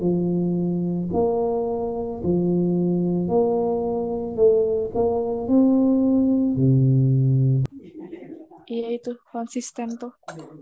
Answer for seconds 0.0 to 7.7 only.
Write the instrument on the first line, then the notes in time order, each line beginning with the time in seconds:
tuba
0.00 F3
1.13 A#3
2.23 F3
3.28 A#3
4.36 A3
4.94 A#3
5.47 C4
6.56 C3